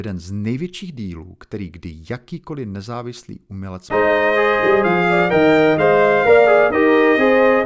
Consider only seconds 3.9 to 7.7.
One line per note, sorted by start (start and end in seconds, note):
3.90 4.61 G#3
3.90 4.35 D#4
3.90 5.08 C5
3.90 4.83 D#5
4.35 5.29 G#4
4.63 4.84 G3
4.83 5.31 F3
4.83 5.30 F5
5.09 5.31 D5
5.29 5.76 D#3
5.29 5.76 A#4
5.29 6.25 D#5
5.29 5.77 G5
5.76 6.23 G#3
5.76 6.25 C5
5.76 6.71 F5
6.25 6.70 A#3
6.25 6.47 A#4
6.25 6.72 D5
6.47 6.70 G#4
6.70 7.16 D#4
6.70 7.18 G4
6.70 7.18 A#4
6.70 7.65 D#5
7.16 7.63 C4
7.16 7.65 G#4
7.16 7.65 C5